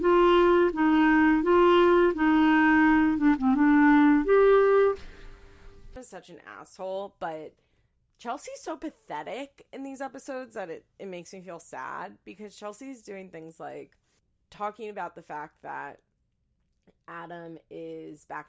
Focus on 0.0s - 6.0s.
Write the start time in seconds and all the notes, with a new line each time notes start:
0.00 F4
0.73 D#4
1.42 F4
2.14 D#4
3.17 D4
3.38 C4
3.55 D4
4.24 G4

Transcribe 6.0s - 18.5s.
is such an asshole, but Chelsea's so pathetic in these episodes that it, it makes me feel sad because Chelsea's doing things like talking about the fact that Adam is back